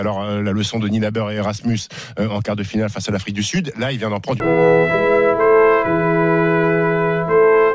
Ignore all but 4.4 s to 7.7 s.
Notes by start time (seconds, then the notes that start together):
4.40 E3 B3 G#4 E5
4.89 G#3 E4 B4
5.35 A3 A4 C5
5.83 E3 G#4 B4
7.27 A3 A4 C5